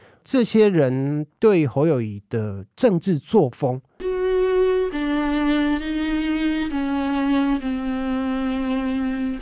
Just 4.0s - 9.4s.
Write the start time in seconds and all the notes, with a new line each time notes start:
4.00 F#4
4.92 D4
5.80 D#4
6.70 C#4
7.60 C4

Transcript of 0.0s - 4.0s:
这些人对侯友谊的政治作风，